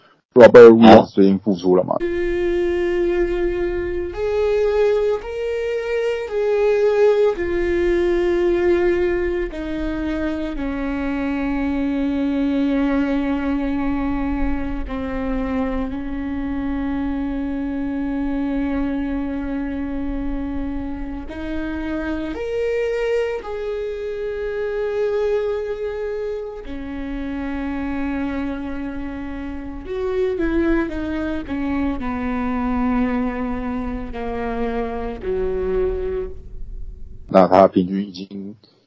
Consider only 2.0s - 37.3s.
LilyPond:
\new Staff \with { instrumentName = "viola" } { \time 4/4 \tempo 4 = 56 f'2 gis'4 ais'4 | gis'4 f'2 dis'4 | cis'1 | c'4 cis'2.~ |
cis'2 dis'4 ais'4 | gis'2. cis'4~ | cis'2 fis'8 e'8 dis'8 cis'8 | b2 ais4 fis4 | }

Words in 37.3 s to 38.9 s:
那他平均已经，